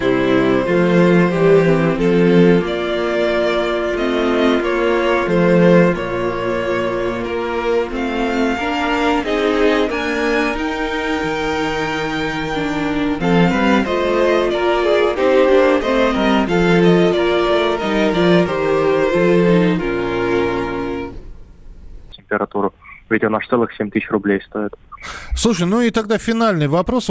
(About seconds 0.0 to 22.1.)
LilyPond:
<<
  \new Staff \with { instrumentName = "violin" } { \time 4/4 \tempo 4 = 91 c''2. a'4 | d''2 dis''4 cis''4 | c''4 cis''2 ais'4 | f''2 dis''4 gis''4 |
g''1 | f''4 dis''4 d''4 c''4 | dis''4 f''8 dis''8 d''4 dis''8 d''8 | c''2 ais'2 | }
  \new Staff \with { instrumentName = "violin" } { \time 4/4 e'4 f'4 g'4 f'4~ | f'1~ | f'1~ | f'4 ais'4 gis'4 ais'4~ |
ais'1 | a'8 b'8 c''4 ais'8 gis'8 g'4 | c''8 ais'8 a'4 ais'2~ | ais'4 a'4 f'2 | }
  \new Staff \with { instrumentName = "viola" } { \time 4/4 g4 a4 g8 c'4. | ais2 c'4 ais4 | a4 ais2. | c'4 d'4 dis'4 ais4 |
dis'2. d'4 | c'4 f'2 dis'8 d'8 | c'4 f'2 dis'8 f'8 | g'4 f'8 dis'8 cis'2 | }
  \new Staff \with { instrumentName = "cello" } { \time 4/4 c4 f4 e4 f4 | ais2 a4 ais4 | f4 ais,2 ais4 | a4 ais4 c'4 d'4 |
dis'4 dis2. | f8 g8 a4 ais4 c'8 ais8 | a8 g8 f4 ais8 a8 g8 f8 | dis4 f4 ais,2 | }
>>